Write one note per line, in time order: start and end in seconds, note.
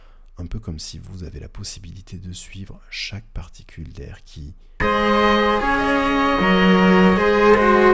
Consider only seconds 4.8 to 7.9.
4.80 5.60 G#3
4.80 6.38 G#4
4.80 5.60 C5
4.80 5.59 D#5
5.59 6.39 C#4
5.59 5.78 G#4
5.59 7.18 C#5
5.78 7.93 D#5
6.39 7.17 F#3
6.39 7.17 A#4
7.17 7.93 G#3
7.17 7.56 G#4
7.17 7.93 C5
7.57 7.93 F#4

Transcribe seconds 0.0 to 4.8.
un peu comme si vous avez la possibilité de suivre chaque particule d'air qui